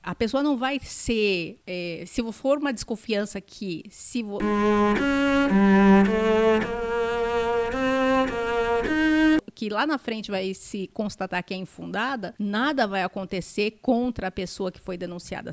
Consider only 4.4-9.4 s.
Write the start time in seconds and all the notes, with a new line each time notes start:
4.40 G#3
4.99 C#4
5.50 G3
6.06 A3
6.63 A#3
7.72 C4
8.28 A#3
8.87 D#4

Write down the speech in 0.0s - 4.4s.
A pessoa não vai ser. é, se for uma desconfiança que, se,